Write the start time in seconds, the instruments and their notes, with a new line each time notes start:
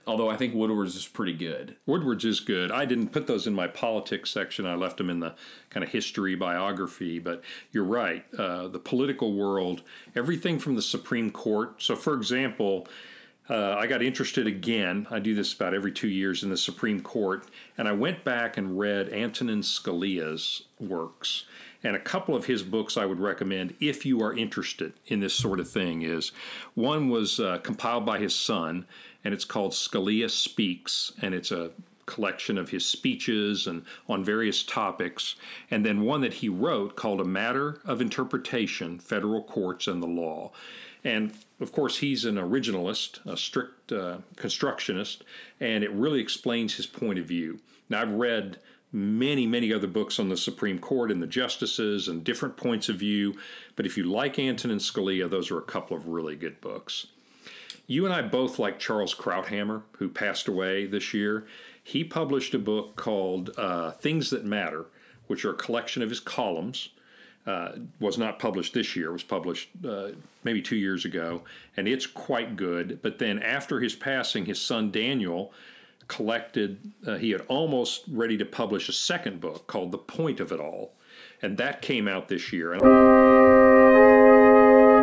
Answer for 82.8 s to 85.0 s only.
82.80 tuba C4, trombone G4, horn C5, trumpet D#5
83.94 trombone G#4